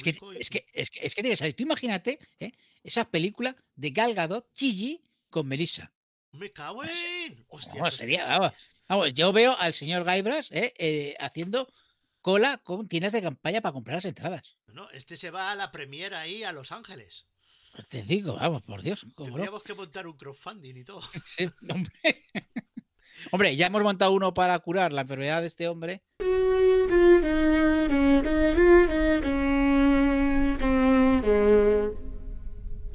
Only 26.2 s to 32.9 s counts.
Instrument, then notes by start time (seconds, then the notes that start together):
viola
26.20 F#4
26.90 F4
27.22 D#4
27.89 C#4
28.24 D#4
28.55 F4
28.88 D#4
29.23 C#4
30.60 C4
31.22 G#3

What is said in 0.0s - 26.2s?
que, y- es que, es que, es que tiene que salir. Tú imagínate ¿eh? esa película de Gal Gadot, Gigi, con Melissa. Me cago Así- en. Hostia, No, sería, vamos. Vamos, yo veo al señor Gaibras ¿eh? Eh, haciendo cola con tiendas de campaña para comprar las entradas. No, este se va a la premiera ahí a Los Ángeles. Te digo, vamos, por Dios. Tendríamos que montar un crowdfunding y todo. Sí, hombre. hombre, ya hemos montado uno para curar la enfermedad de este hombre,